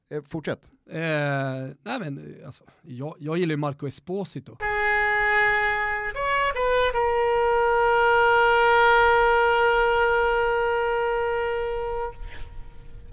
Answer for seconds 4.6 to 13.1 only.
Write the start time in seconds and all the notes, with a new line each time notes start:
4.60 G#4
6.14 C#5
6.54 B4
6.93 A#4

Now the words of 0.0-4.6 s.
eh, fortsätt. Eh, nej men alltså, jag, jag gillar ju Marco Esposito.